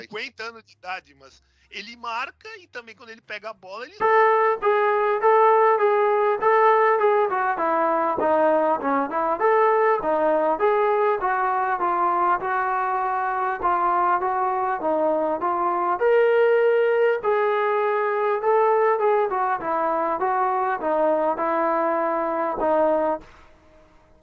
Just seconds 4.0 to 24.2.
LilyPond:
\new Staff \with { instrumentName = "trombone" } { \time 4/4 \tempo 4 = 100 a'4 gis'4 a'4 gis'4 | a'4 gis'8 fis'8 e'4 dis'4 | cis'8 e'8 a'4 dis'4 gis'4 | fis'4 f'4 fis'2 |
f'4 fis'4 dis'4 f'4 | ais'2 gis'2 | a'4 gis'8 fis'8 e'4 fis'4 | dis'4 e'2 dis'4 | }